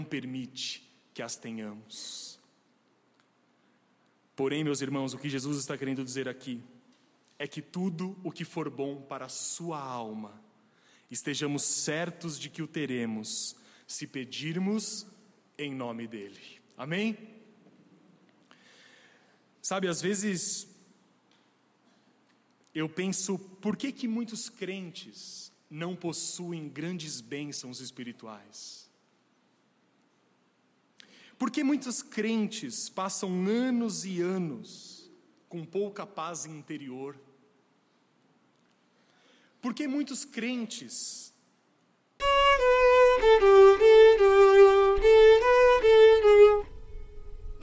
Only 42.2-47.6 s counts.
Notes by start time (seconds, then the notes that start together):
42.20 C#5
42.58 B4
43.21 A4
43.40 G4
43.79 A4
44.18 G4
45.02 A4
45.41 B4
45.82 A4
46.21 G#4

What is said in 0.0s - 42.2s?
permite que as tenhamos. Porém, meus irmãos, o que Jesus está querendo dizer aqui é que tudo o que for bom para a sua alma, estejamos certos de que o teremos, se pedirmos em nome dEle. Amém? Sabe, às vezes eu penso, por que que muitos crentes não possuem grandes bênçãos espirituais? Por que muitos crentes passam anos e anos com pouca paz interior? Porque muitos crentes,